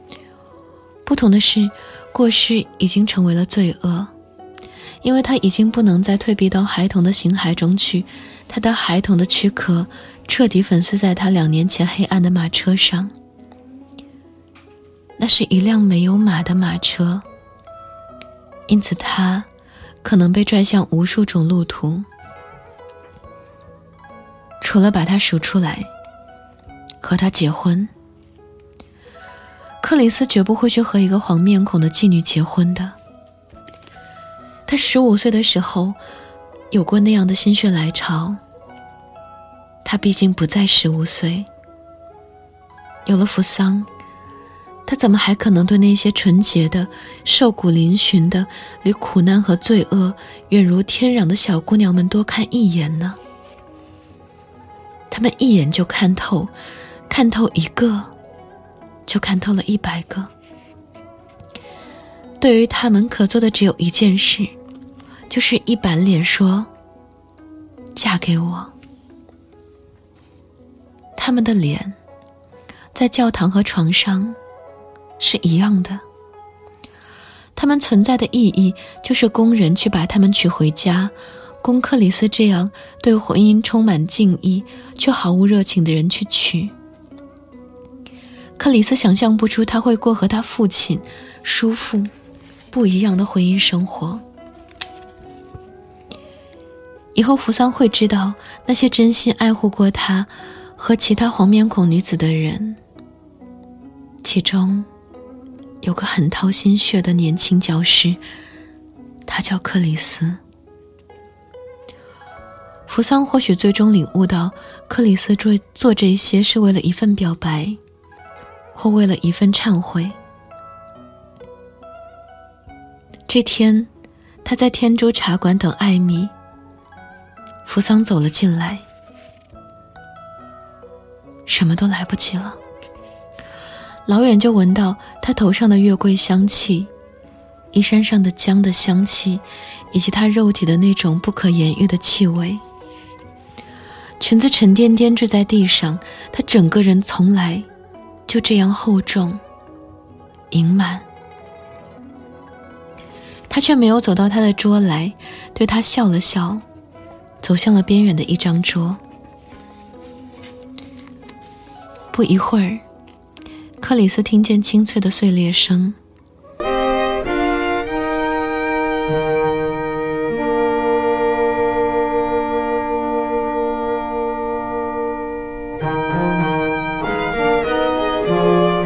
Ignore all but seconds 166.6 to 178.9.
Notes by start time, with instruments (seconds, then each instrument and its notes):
166.60 double bass C4, saxophone G4, viola C5, violin D#5
167.22 double bass D4, saxophone F4, viola A#4, violin F5
167.85 double bass D#4, saxophone D#4, violin G5
169.08 double bass D#3
170.29 double bass A#3, saxophone D4, violin F5
175.80 double bass D#3, saxophone D#4, violin G5
176.13 double bass F3
176.41 double bass D#3
177.03 double bass G#3, viola B4, violin F5
177.32 double bass A#3, saxophone D4, viola A#4
177.63 double bass B3, saxophone D#4, violin D#5
177.96 viola G#4
178.24 double bass F3, saxophone F4, violin D5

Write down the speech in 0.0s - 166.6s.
不同的是，过失已经成为了罪恶，因为他已经不能再退避到孩童的形骸中去，他的孩童的躯壳。彻底粉碎在他两年前黑暗的马车上。那是一辆没有马的马车，因此他可能被拽向无数种路途。除了把他赎出来，和他结婚。克里斯绝不会去和一个黄面孔的妓女结婚的。他十五岁的时候，有过那样的心血来潮。他毕竟不再十五岁，有了扶桑，他怎么还可能对那些纯洁的、瘦骨嶙峋的、离苦难和罪恶远如天壤的小姑娘们多看一眼呢？他们一眼就看透，看透一个，就看透了一百个。对于他们，可做的只有一件事，就是一板脸说：“嫁给我。”他们的脸，在教堂和床上是一样的。他们存在的意义，就是工人去把他们娶回家，供克里斯这样对婚姻充满敬意却毫无热情的人去娶。克里斯想象不出他会过和他父亲、叔父不一样的婚姻生活。以后扶桑会知道，那些真心爱护过他。和其他黄面孔女子的人，其中有个很掏心血的年轻教师，他叫克里斯。扶桑或许最终领悟到，克里斯做做这些是为了一份表白，或为了一份忏悔。这天，他在天珠茶馆等艾米。扶桑走了进来。什么都来不及了。老远就闻到他头上的月桂香气，衣衫上的姜的香气，以及他肉体的那种不可言喻的气味。裙子沉甸甸坠在地上，他整个人从来就这样厚重、盈满。他却没有走到他的桌来，对他笑了笑，走向了边缘的一张桌。不一会儿。克里斯听见清脆的碎裂声，